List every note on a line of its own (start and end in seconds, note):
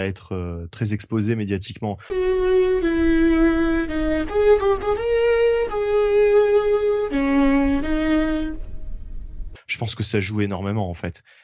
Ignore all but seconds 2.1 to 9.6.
2.10 2.81 F#4
2.82 3.88 E4
3.88 4.24 D#4
4.29 4.60 G#4
4.60 4.78 G4
4.81 4.97 G#4
4.97 5.68 A#4
5.69 7.11 G#4
7.11 7.82 C#4
7.82 8.54 D#4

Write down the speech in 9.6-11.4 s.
Je pense que ça joue énormément en fait.